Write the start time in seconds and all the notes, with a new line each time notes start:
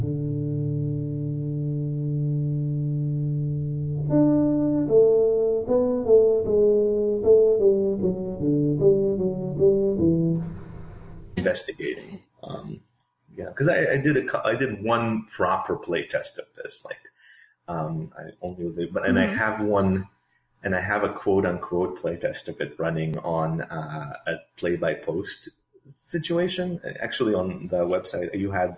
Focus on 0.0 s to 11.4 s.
0.00 D3
4.09 D4
4.88 A3
5.67 B3
6.05 A3
6.45 G#3
7.23 A3
7.59 G3
8.01 F#3
8.39 D3
8.79 G3
9.17 F#3
9.58 G3
9.98 E3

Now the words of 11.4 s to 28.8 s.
investigating. Um, yeah, because I, I did a, I did one proper play test of this, like um, I only was able, but and I Mhm. have one, and I have a quote unquote play test of it running on uh, a play by post situation. Actually, on the website, you had